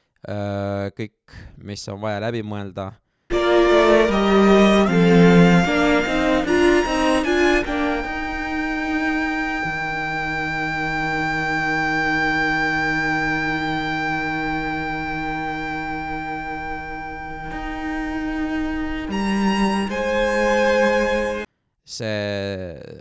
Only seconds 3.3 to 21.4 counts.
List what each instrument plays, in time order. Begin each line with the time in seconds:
3.30 cello A#3, viola F4, violin A#4 D5
3.69 cello A3
4.08 cello G3, viola G4, violin D#5
4.86 cello F3, viola C4, violin A4 F5
5.65 cello A#3, viola D4, violin A#4
6.05 cello C4, viola D#4
6.44 cello D4, viola F4, violin A#5
6.85 cello C4, viola D#4
7.24 cello D4, viola F4, violin G#5
7.64 cello A#3, viola D4, violin G5
8.02 viola D#4, cello D#4
9.64 cello D#3
17.50 cello D#4
19.08 cello G3, violin A#5
19.88 cello G#3, violin C5 G#5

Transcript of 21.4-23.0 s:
see